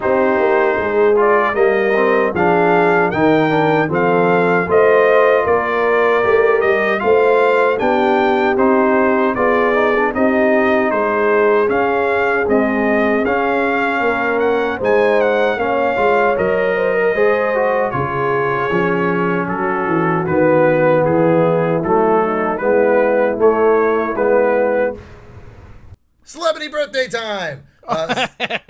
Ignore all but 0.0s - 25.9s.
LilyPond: <<
  \new Staff \with { instrumentName = "trumpet" } { \time 4/4 \tempo 4 = 77 c''4. d''8 dis''4 f''4 | g''4 f''4 dis''4 d''4~ | d''8 dis''8 f''4 g''4 c''4 | d''4 dis''4 c''4 f''4 |
dis''4 f''4. fis''8 gis''8 fis''8 | f''4 dis''2 cis''4~ | cis''4 a'4 b'4 gis'4 | a'4 b'4 cis''4 b'4 | }
  \new Staff \with { instrumentName = "horn" } { \time 4/4 g'4 gis'4 ais'4 gis'4 | ais'4 a'4 c''4 ais'4~ | ais'4 c''4 g'2 | gis'4 g'4 gis'2~ |
gis'2 ais'4 c''4 | cis''4. c''16 ais'16 c''4 gis'4~ | gis'4 fis'2 e'4~ | e'8 dis'8 e'2. | }
  \new Staff \with { instrumentName = "trombone" } { \time 4/4 dis'4. f'8 ais8 c'8 d'4 | dis'8 d'8 c'4 f'2 | g'4 f'4 d'4 dis'4 | f'8 dis'16 d'16 dis'2 cis'4 |
gis4 cis'2 dis'4 | cis'8 f'8 ais'4 gis'8 fis'8 f'4 | cis'2 b2 | a4 b4 a4 b4 | }
  \new Staff \with { instrumentName = "tuba" } { \time 4/4 c'8 ais8 gis4 g4 f4 | dis4 f4 a4 ais4 | a8 g8 a4 b4 c'4 | b4 c'4 gis4 cis'4 |
c'4 cis'4 ais4 gis4 | ais8 gis8 fis4 gis4 cis4 | f4 fis8 e8 dis4 e4 | fis4 gis4 a4 gis4 | }
>>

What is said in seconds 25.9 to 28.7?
Celebrity birthday time. Uh,